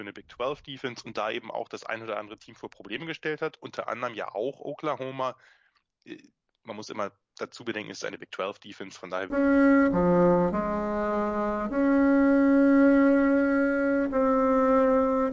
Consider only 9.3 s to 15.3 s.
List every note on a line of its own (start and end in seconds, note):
9.30 9.90 C#4
9.92 10.51 F3
10.51 11.69 G#3
11.69 14.09 C#4
14.11 15.31 C4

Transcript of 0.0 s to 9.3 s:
eine Big 12 Defense und da eben auch das ein oder andere Team vor Probleme gestellt hat, unter anderem ja auch Oklahoma. Äh, Man muss immer dazu bedenken, ist eine Big 12 Defense, von daher